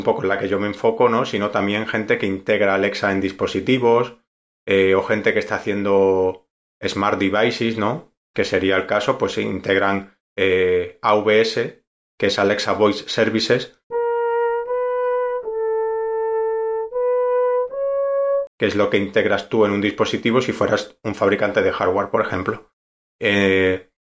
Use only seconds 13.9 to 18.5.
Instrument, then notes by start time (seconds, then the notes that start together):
horn
13.90 A#4
14.66 B4
15.43 A4
16.91 B4
17.70 C#5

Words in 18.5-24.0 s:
que es lo que integras tú en un dispositivo si fueras un fabricante de hardware, por ejemplo. Eh,